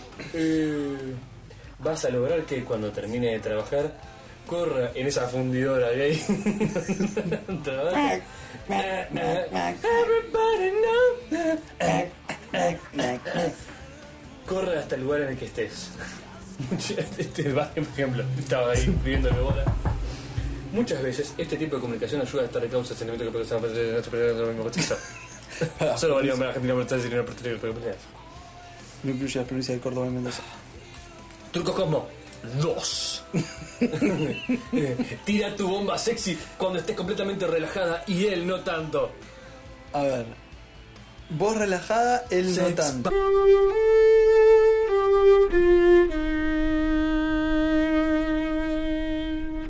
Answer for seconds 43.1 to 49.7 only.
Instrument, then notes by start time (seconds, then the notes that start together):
viola
43.10 G4
43.70 A4
44.88 G4
45.51 F4
46.09 D#4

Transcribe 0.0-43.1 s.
Eh, vas a lograr que cuando termine de trabajar corra en esa fundidora que hay. Trabaja. Everybody knows. Corre hasta el lugar en el que estés. Este va, por ejemplo, estaba ahí pidiéndole bola. Muchas veces este tipo de comunicación ayuda a estar de causa sentimiento que ser nuestro periodo de bautizo. Solo valía en Argentina por estar una oportunidad de No incluye la provincia de Córdoba y Mendoza. Truco como dos. Tira tu bomba sexy cuando estés completamente relajada y él no tanto. A ver. Vos relajada, él no Sex tanto.